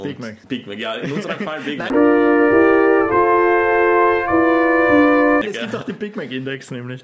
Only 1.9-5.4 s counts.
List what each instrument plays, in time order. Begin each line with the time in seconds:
1.90 tuba D4, horn F4, trombone A#4, trumpet D5
2.49 tuba E4, horn G4
3.06 trombone F4, tuba F4, horn A4, trumpet C5
4.27 tuba E4, horn B4, trumpet D5
4.89 tuba D4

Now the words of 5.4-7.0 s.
Nein, es gibt auch den Big Mac Index nämlich.